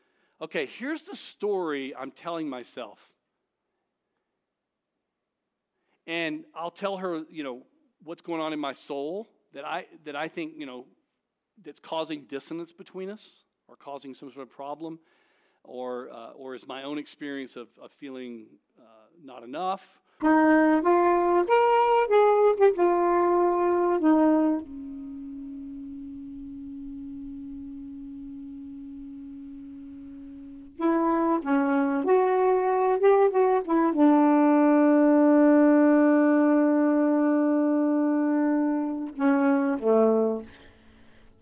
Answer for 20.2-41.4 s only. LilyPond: \new Staff \with { instrumentName = "saxophone" } { \time 4/4 \tempo 4 = 95 dis'4 f'4 ais'4 gis'8. g'16 | f'2 dis'4 cis'4~ | cis'1~ | cis'1~ |
cis'8. e'4 cis'4 fis'4~ fis'16~ | fis'16 g'8 fis'8 e'8 d'2~ d'16~ | d'1~ | d'2 cis'4 a4 | }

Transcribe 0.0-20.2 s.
Okay, here's the story I'm telling myself. And I'll tell her, you know, what's going on in my soul that I, that I think, you know, that's causing dissonance between us or causing some sort of problem or, uh, or is my own experience of, of feeling uh, not enough